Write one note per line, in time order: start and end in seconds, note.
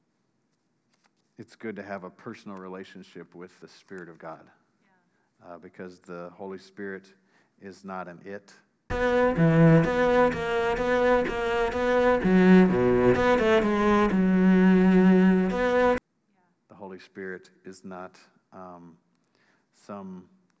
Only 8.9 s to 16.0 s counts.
8.90 9.36 B3
9.37 9.84 E3
9.84 10.32 B3
10.32 10.77 A#3
10.77 11.24 B3
11.28 11.72 A#3
11.72 12.19 B3
12.23 12.69 F#3
12.69 13.15 B2
13.15 13.38 B3
13.38 13.62 A3
13.62 14.09 G#3
14.11 15.50 F#3
15.50 15.97 B3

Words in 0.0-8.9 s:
it's good to have a personal relationship with the Spirit of God yeah. uh, because the Holy Spirit is not an it.